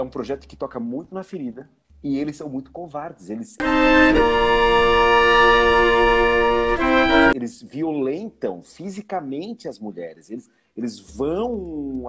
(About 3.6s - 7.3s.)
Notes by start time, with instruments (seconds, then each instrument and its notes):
3.60 bassoon C4, cello D#4, oboe C5 A5
4.12 bassoon A#3, cello F4, oboe D5 A#5
6.77 bassoon C4, cello E4, oboe C5 G5
7.08 bassoon C#4, oboe A#4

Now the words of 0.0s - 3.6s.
um projeto que toca muito na ferida, e eles são muito covardes, eles,